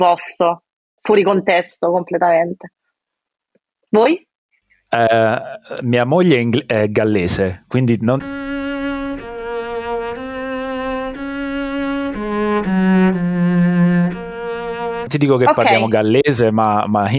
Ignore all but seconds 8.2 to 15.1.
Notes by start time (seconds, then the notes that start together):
8.20 C#4
9.19 A#3
10.15 C4
11.15 C#4
12.14 G#3
12.65 F#3
13.13 F3
14.12 A#3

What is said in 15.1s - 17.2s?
ti dico che okay. parliamo gallese, ma, ma,